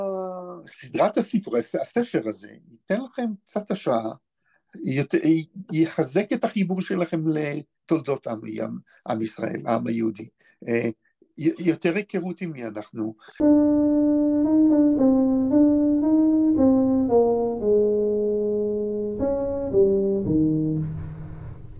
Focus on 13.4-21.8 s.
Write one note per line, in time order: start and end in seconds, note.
13.40 14.44 D4
14.44 14.69 D#4
14.69 14.96 D4
14.97 15.50 C4
15.50 16.01 D4
16.01 16.54 D#4
16.57 17.08 C4
17.08 17.60 A#3
17.60 19.18 G#3
19.19 19.71 C#4
19.72 20.24 G3
20.25 20.78 D#3